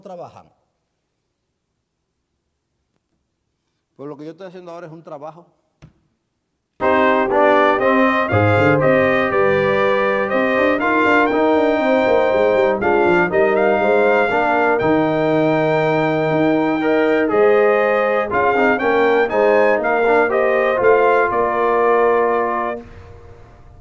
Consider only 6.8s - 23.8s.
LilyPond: <<
  \new Staff \with { instrumentName = "trumpet" } { \time 4/4 \tempo 4 = 120 c''4 d''4 dis''4 f''4 | dis''4 d''2 dis''4 | f''4 g''2. | f''4 dis''8 f''2~ f''8 |
g''1~ | g''4 dis''2 f''4 | g''4 gis''4 f''4 dis''4 | f''4 d''2. | }
  \new Staff \with { instrumentName = "horn" } { \time 4/4 g'2~ g'8 dis''8 c''4~ | c''4 b'2 c''4 | ais'2 c''2 | f'4 ais'4 c''4 ais'4~ |
ais'1 | dis''4 c''2 gis'4 | ais'4 c''4 ais'4 c''4~ | c''4 ais'2. | }
  \new Staff \with { instrumentName = "trombone" } { \time 4/4 dis'4 d'4 c'4 gis'4 | g'1 | f'4 dis'2. | d'4 dis'2 d'4 |
dis'1 | ais'4 gis'2 f'8 dis'8 | cis'4 dis'4. d'8 g'4 | f'1 | }
  \new Staff \with { instrumentName = "tuba" } { \time 4/4 c'4 b4 c'4 gis,8 d8 | c'4 g2 c'8 d'8 | dis'8 d'8 dis'8 d'8 c'8 ais8 gis8 g8 | gis8 f8 g4 gis4 ais4 |
dis2. dis'4~ | dis'4 gis2 cis'8 c'8 | ais4 gis4 ais2 | a4 ais2. | }
>>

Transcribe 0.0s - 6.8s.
trabajan? Pues lo que yo estoy haciendo ahora es un trabajo.